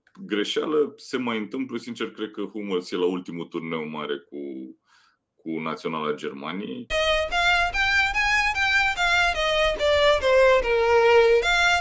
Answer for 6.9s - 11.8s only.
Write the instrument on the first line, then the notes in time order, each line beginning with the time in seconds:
violin
6.90 D#5
7.31 F5
7.73 G5
8.13 G#5
8.54 G5
8.96 F5
9.34 D#5
9.79 D5
10.20 C5
10.62 A#4
11.42 F5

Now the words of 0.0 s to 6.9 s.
greșeală se mai întâmplă, sincer, cred că Hummels e la ultimul turneu mare cu, cu Naționala Germaniei.